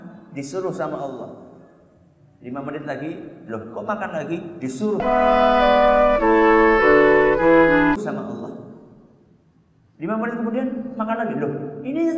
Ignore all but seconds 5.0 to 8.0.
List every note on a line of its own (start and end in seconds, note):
5.00 6.19 G#3
5.00 6.18 B3
5.00 6.19 B4
5.00 5.60 E5
5.60 6.19 D5
6.18 6.79 A3
6.18 6.77 E4
6.18 7.37 A4
6.18 6.79 C#5
6.77 7.39 D3
6.77 7.37 F#4
6.77 7.96 B4
7.37 7.96 E3
7.37 7.67 E4
7.37 7.96 G#4
7.67 7.96 D4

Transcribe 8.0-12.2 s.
sama Allah. Lima menit kemudian makan lagi, loh ini